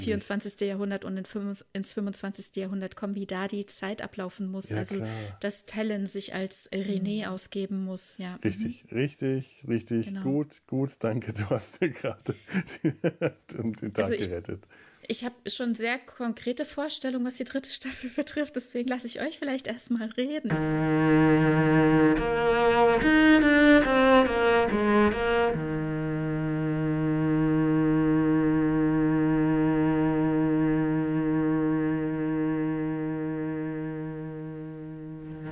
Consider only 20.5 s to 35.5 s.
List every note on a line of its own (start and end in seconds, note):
20.50 22.17 D#3
22.17 23.01 A#3
23.02 23.41 D#4
23.41 23.83 D4
23.84 24.25 C4
24.25 24.67 A#3
24.71 25.12 G#3
25.12 25.53 A#3
25.54 35.51 D#3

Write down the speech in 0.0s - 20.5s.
24. Jahrhundert und ins 25. Jahrhundert kommen, wie da die Zeit ablaufen muss. Ja, also, klar. dass Tellen sich als René mhm. ausgeben muss, ja. Richtig, mhm. richtig, richtig, genau. gut, gut, danke, du hast dir gerade den, den Tag also ich, gerettet ich habe schon sehr konkrete Vorstellungen, was die dritte Staffel betrifft. Deswegen lasse ich euch vielleicht erstmal reden.